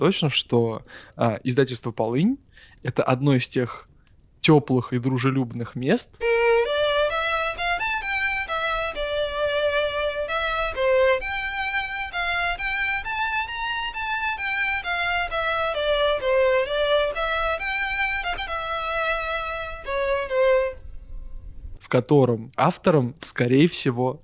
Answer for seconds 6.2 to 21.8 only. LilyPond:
\new Staff \with { instrumentName = "violin" } { \time 4/4 \tempo 4 = 132 ais'4 d''4 e''4 f''8 a''8 | g''4 e''4 d''2~ | d''4 e''4 c''4 g''4~ | g''4 f''4 g''4 a''4 |
ais''4 a''4 g''4 f''4 | e''4 d''4 c''4 d''4 | e''4 g''4. f''16 g''16 e''4~ | e''2 cis''4 c''4 | }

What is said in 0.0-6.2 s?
точно, что а, издательство Полынь это одно из тех теплых и дружелюбных мест,